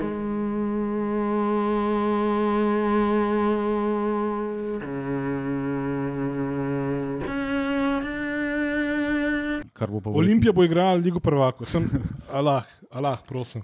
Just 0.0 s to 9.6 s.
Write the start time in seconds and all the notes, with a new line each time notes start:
0.00 G#3
4.80 C#3
7.27 C#4
8.02 D4